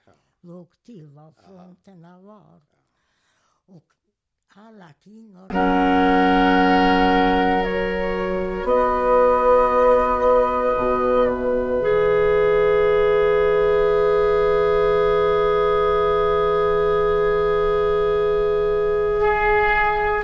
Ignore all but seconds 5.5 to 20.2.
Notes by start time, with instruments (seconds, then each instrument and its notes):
5.50 bassoon F#3, clarinet C#4, oboe A#4, flute F#5
7.61 clarinet F#4, flute C#5
8.64 bassoon B3, oboe B4, flute D#5
10.76 bassoon B2
11.29 flute E5
11.80 bassoon E3, clarinet G#4
19.20 oboe G#4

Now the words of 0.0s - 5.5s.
Ja. låg till, var fronterna var. Och alla kvinnor